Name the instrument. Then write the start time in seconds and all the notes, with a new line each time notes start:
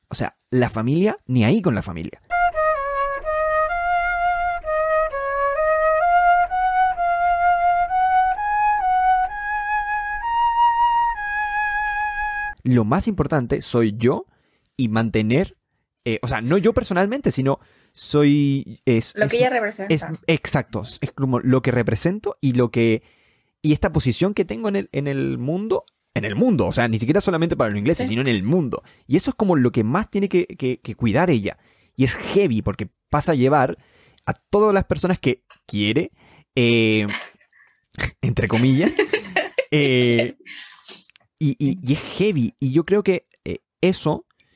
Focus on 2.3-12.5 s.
flute
2.30 F5
2.53 D#5
2.74 C#5
3.23 D#5
3.68 F5
4.63 D#5
5.10 C#5
5.55 D#5
6.00 F5
6.48 F#5
6.95 F5
7.87 F#5
8.35 G#5
8.80 F#5
9.28 G#5
10.21 A#5
11.14 G#5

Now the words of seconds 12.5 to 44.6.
Lo más importante soy yo y mantener, eh, o sea, no yo personalmente, sino soy... Es, lo que ella representa. exacto, es como lo que represento y lo que... Y esta posición que tengo en el, en el mundo en el mundo, o sea, ni siquiera solamente para los ingleses, sino en el mundo. Y eso es como lo que más tiene que, que cuidar ella. Y es heavy porque pasa a llevar a todas las personas que quiere, eh, entre comillas, eh, y, es heavy. Y yo creo que eh, eso,